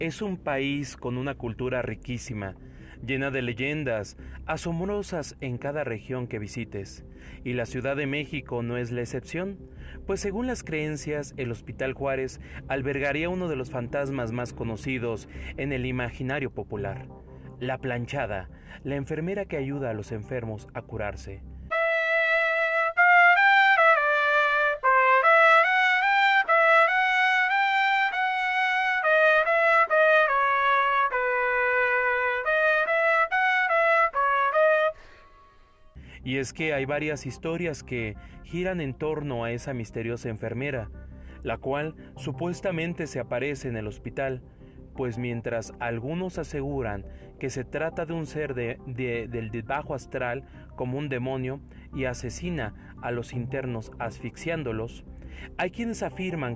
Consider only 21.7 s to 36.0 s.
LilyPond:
\new Staff \with { instrumentName = "trumpet" } { \time 4/4 \tempo 4 = 145 e''2. f''4 | g''4 e''8 d''2 c''8~ | c''8 e''4 fis''4 g''4 e''8~ | e''8 fis''4. g''4. fis''8~ |
fis''4.~ fis''16 dis''4 e''4 dis''16~ | dis''8. cis''2 b'4~ b'16~ | b'2 dis''4 e''4 | fis''4 e''4 cis''4 dis''4 | }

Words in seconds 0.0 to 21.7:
es un país con una cultura riquísima, llena de leyendas, asombrosas en cada región que visites, y la Ciudad de México no es la excepción, pues según las creencias, el Hospital Juárez albergaría uno de los fantasmas más conocidos en el imaginario popular, la planchada, la enfermera que ayuda a los enfermos a curarse.